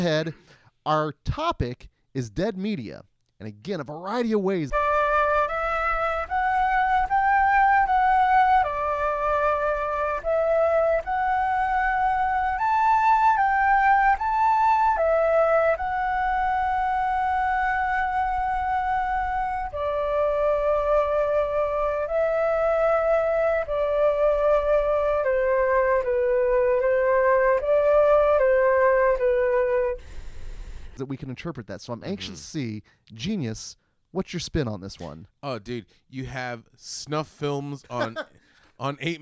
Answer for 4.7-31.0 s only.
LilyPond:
\new Staff \with { instrumentName = "flute" } { \time 4/4 \tempo 4 = 76 d''4 e''4 fis''4 g''4 | fis''4 d''2 e''4 | fis''2 a''4 g''4 | a''4 e''4 fis''2~ |
fis''2. d''4~ | d''2 e''2 | d''2 c''4 b'4 | c''4 d''4 c''4 b'4 | }